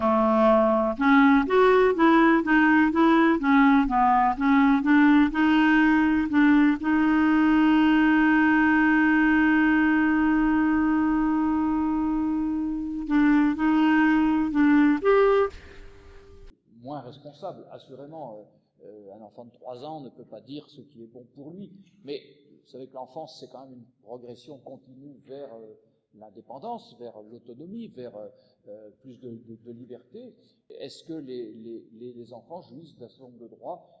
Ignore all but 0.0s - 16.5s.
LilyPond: \new Staff \with { instrumentName = "clarinet" } { \time 4/4 \tempo 4 = 124 a2 cis'4 fis'4 | e'4 dis'4 e'4 cis'4 | b4 cis'4 d'4 dis'4~ | dis'4 d'4 dis'2~ |
dis'1~ | dis'1~ | dis'2. d'4 | dis'2 d'4 g'4 | }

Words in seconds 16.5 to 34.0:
moins responsable. Assurément, euh, un enfant de 3 ans ne peut pas dire ce qui est bon pour lui. Mais vous savez que l'enfance, c'est quand même une progression continue vers l'indépendance, vers l'autonomie, vers euh, euh, plus de, liberté. Est-ce que les, enfants jouissent d'un certain nombre de droits?